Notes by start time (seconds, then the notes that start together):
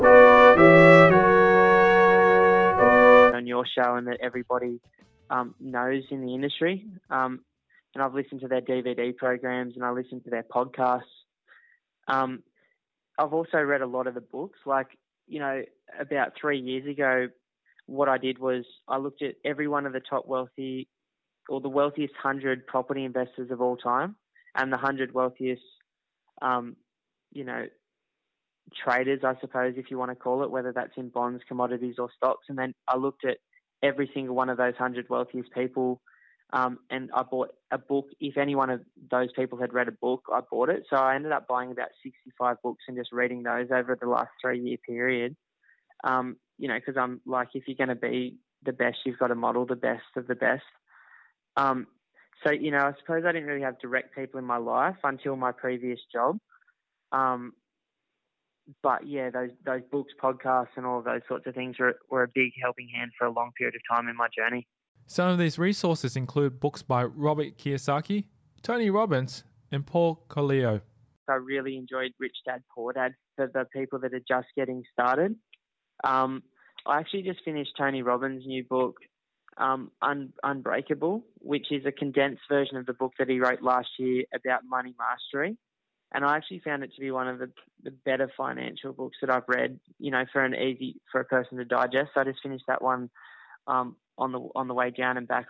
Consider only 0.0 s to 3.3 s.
0.00 B3 F#4 B4 D5
0.55 E3 G4 C#5 E5
1.08 F#3 F#4 A#4 C#5
2.77 B3 B4 D5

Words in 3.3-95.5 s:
on your show and that everybody um, knows in the industry. Um, and I've listened to their DVD programs and I listen to their podcasts. Um, I've also read a lot of the books. Like, you know, about three years ago, what I did was I looked at every one of the top wealthy or the wealthiest 100 property investors of all time and the 100 wealthiest, um, you know, traders, I suppose, if you want to call it, whether that's in bonds, commodities, or stocks. And then I looked at every single one of those 100 wealthiest people Um, and I bought a book. If any one of those people had read a book, I bought it. So I ended up buying about 65 books and just reading those over the last three year period. Um, you know, because I'm like, if you're going to be the best, you've got to model the best of the best. Um, so, you know, I suppose I didn't really have direct people in my life until my previous job. Um, but yeah, those those books, podcasts, and all of those sorts of things were, were a big helping hand for a long period of time in my journey. Some of these resources include books by Robert Kiyosaki, Tony Robbins, and Paul Coelho. I really enjoyed Rich Dad Poor Dad for the people that are just getting started. Um, I actually just finished Tony Robbins' new book, um, Un- Unbreakable, which is a condensed version of the book that he wrote last year about money mastery. And I actually found it to be one of the, the better financial books that I've read, you know, for an easy, for a person to digest. So I just finished that one um, on the on the way down and back